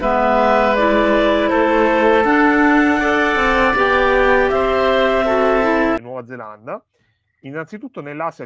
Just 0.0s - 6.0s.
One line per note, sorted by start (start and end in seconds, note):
0.00 1.50 G#3
0.00 0.75 B3
0.00 1.49 B4
0.00 0.75 E5
0.75 2.24 E4
0.75 1.48 D5
1.48 2.24 A3
1.48 2.99 A4
1.48 2.23 C5
2.24 2.99 D4
2.24 3.35 D4
2.24 3.74 F#5
2.99 3.74 A4
2.99 4.49 D5
3.35 3.73 C4
3.75 4.50 B3
3.75 5.25 G4
3.75 4.49 G5
4.49 5.98 C4
4.49 5.25 C5
4.49 5.98 E5
5.25 5.61 F#4
5.25 5.98 A4
5.61 5.98 E4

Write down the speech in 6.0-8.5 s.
e Nuova Zelanda. Innanzitutto nell'Asia